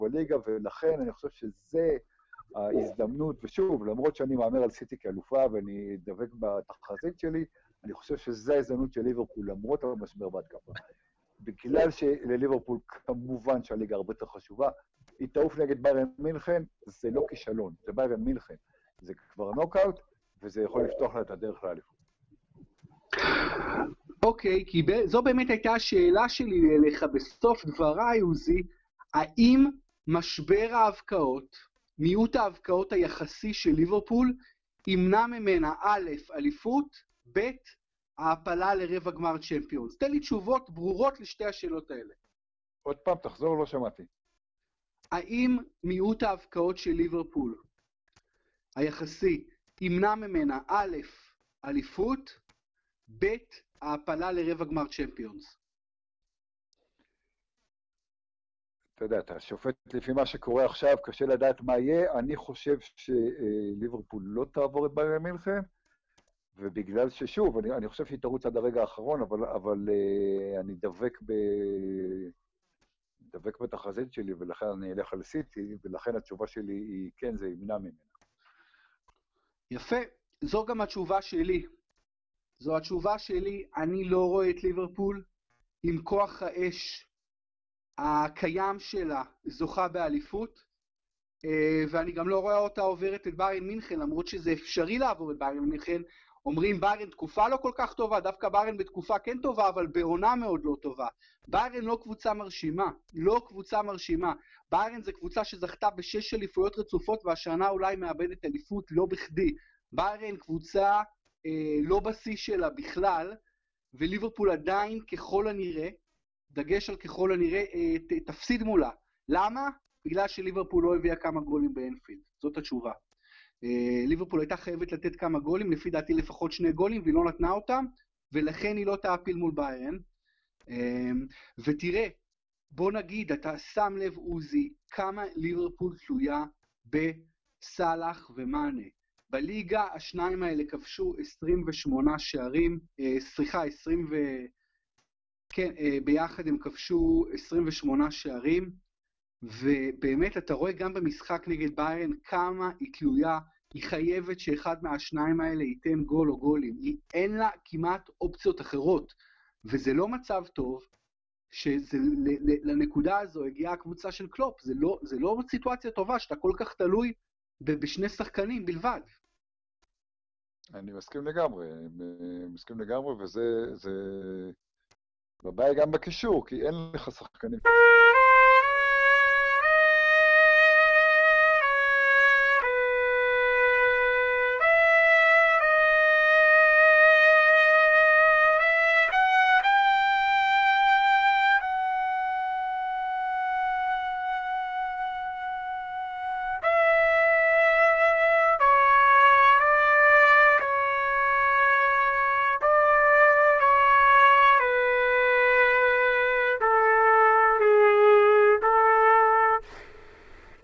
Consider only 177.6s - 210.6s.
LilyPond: \new Staff \with { instrumentName = "trumpet" } { \time 4/4 \tempo 4 = 60 ais'8 c''8 cis''4 dis''2 | cis''4 b'2 e''4 | dis''2. e''8 fis''8 | g''2 fis''2~ |
fis''2. e''4~ | e''4 cis''4 d''4 cis''4~ | cis''4 d''4 cis''4 b'4~ | b'4 a'4 gis'4 a'4 | }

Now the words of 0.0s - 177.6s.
הליגה, ולכן אני חושב שזה ההזדמנות, ושוב, למרות שאני מהמר על סיטי כאלופה ואני דבק בתחזית שלי, אני חושב שזו ההזדמנות של ליברפול, למרות המשבר בהתקפה. בגלל שלליברפול, כמובן שהליגה הרבה יותר חשובה, היא תעוף נגד ביירן מינכן, זה לא כישלון, זה ביירן מינכן. זה כבר נוקאוט, וזה יכול לפתוח לה את הדרך לאליפות. אוקיי, כי זו באמת הייתה השאלה שלי אליך בסוף דבריי, עוזי, האם משבר ההבקעות, מיעוט ההבקעות היחסי של ליברפול, ימנע ממנה א', אליפות, ב', העפלה לרבע גמר צ'מפיונס? תן לי תשובות ברורות לשתי השאלות האלה. עוד פעם, תחזור, לא שמעתי. האם מיעוט ההבקעות של ליברפול, היחסי, ימנע ממנה א', אליפות, ב', העפלה לרבע גמר צ'מפיונס? אתה יודע, אתה שופט לפי מה שקורה עכשיו, קשה לדעת מה יהיה. אני חושב שליברפול לא תעבור את ביירן מינכן, ובגלל ששוב, אני, אני חושב שהיא תרוץ עד הרגע האחרון, אבל, אבל uh, אני דבק, ב, דבק בתחזית שלי, ולכן אני אלך על סיטי, ולכן התשובה שלי היא כן, זה ימנע ממנה. יפה, זו גם התשובה שלי. זו התשובה שלי, אני לא רואה את ליברפול עם כוח האש הקיים שלה זוכה באליפות, אה, ואני גם לא רואה אותה עוברת את ביירן מינכן, למרות שזה אפשרי לעבור את ביירן מינכן. אומרים ביירן תקופה לא כל כך טובה, דווקא ביירן בתקופה כן טובה, אבל בעונה מאוד לא טובה. ביירן לא קבוצה מרשימה, לא קבוצה מרשימה. ביירן זה קבוצה שזכתה בשש אליפויות רצופות, והשנה אולי מאבדת אליפות לא בכדי. ביירן קבוצה לא בשיא שלה בכלל, וליברפול עדיין ככל הנראה, דגש על ככל הנראה, אה, תפסיד מולה. למה? בגלל שליברפול לא הביאה כמה גולים באנפילד. זאת התשובה. אה, ליברפול הייתה חייבת לתת כמה גולים, לפי דעתי לפחות שני גולים, והיא לא נתנה אותם, ולכן היא לא תעפיל מול ביירן. אה, ותראה, בוא נגיד, אתה שם לב, עוזי, כמה ליברפול תלויה בסאלח ומאנה. בליגה השניים האלה כבשו 28 שערים, אה, סליחה, 20 ו... כן, אה, ביחד הם כבשו 28 שערים, ובאמת אתה רואה גם במשחק נגד ביירן כמה היא תלויה, היא חייבת שאחד מהשניים האלה ייתן גול או גולים, היא, אין לה כמעט אופציות אחרות, וזה לא מצב טוב, שלנקודה הזו הגיעה הקבוצה של קלופ, זה לא, זה לא סיטואציה טובה שאתה כל כך תלוי בשני שחקנים בלבד. אני מסכים לגמרי, מסכים לגמרי, וזה... זה... הבעיה גם בקישור, כי אין לך שחקנים